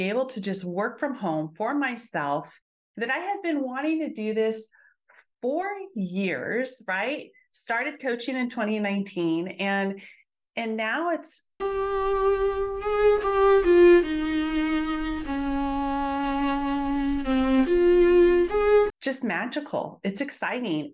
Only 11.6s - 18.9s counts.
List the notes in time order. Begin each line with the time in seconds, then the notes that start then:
11.60 G4
12.81 G#4
13.23 G4
13.64 F4
14.02 D#4
15.25 C#4
17.24 C4
17.66 F4
18.49 G#4